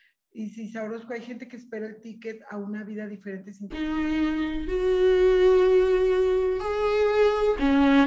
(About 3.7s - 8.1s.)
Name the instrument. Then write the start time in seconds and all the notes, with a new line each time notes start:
viola
3.73 D#4
4.67 F#4
6.59 G#4
7.59 C#4